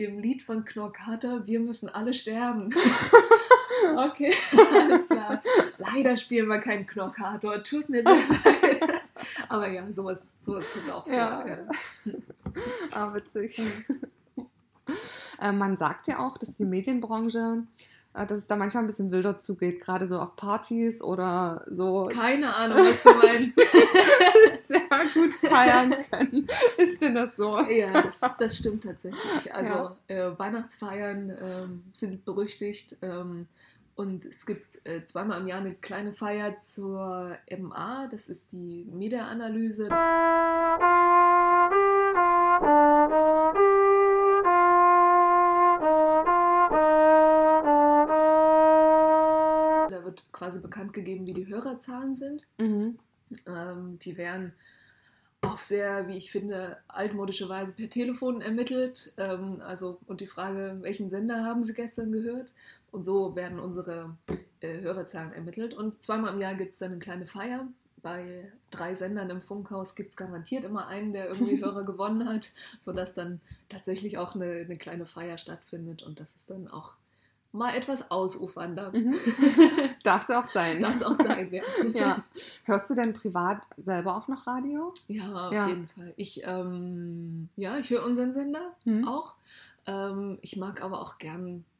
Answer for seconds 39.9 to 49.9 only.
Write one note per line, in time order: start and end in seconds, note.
39.90 40.80 E4
40.80 41.70 F4
41.70 42.15 G4
42.15 42.60 F4
42.64 43.09 D4
43.09 43.54 D#4
43.54 44.44 G4
44.44 45.80 F4
45.80 46.25 D#4
46.25 46.71 F4
46.72 47.63 D#4
47.63 48.07 D4
48.07 49.89 D#4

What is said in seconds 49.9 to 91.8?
Da wird quasi bekannt gegeben, wie die Hörerzahlen sind. Mhm. Ähm, die werden auf sehr, wie ich finde, altmodische Weise per Telefon ermittelt. Ähm, also, und die Frage, welchen Sender haben Sie gestern gehört? Und so werden unsere äh, Hörerzahlen ermittelt. Und zweimal im Jahr gibt es dann eine kleine Feier bei drei Sendern im Funkhaus gibt es garantiert immer einen, der irgendwie Hörer gewonnen hat, sodass dann tatsächlich auch eine, eine, kleine Feier stattfindet und das ist dann auch mal etwas ausufernder. Mhm. Darf es auch sein. Darf es auch sein, ja. ja. Hörst du denn privat selber auch noch Radio? Ja, auf ja. jeden Fall. Ich, ähm, ja, ich höre unseren Sender mhm. auch. Ähm, ich mag aber auch gern